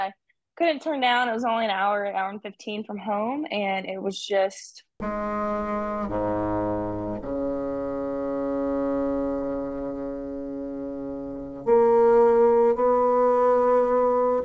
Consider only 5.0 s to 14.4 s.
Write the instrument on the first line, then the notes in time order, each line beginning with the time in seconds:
bassoon
5.00 G#3
6.08 G#2
7.21 C#3
11.65 A#3
12.75 B3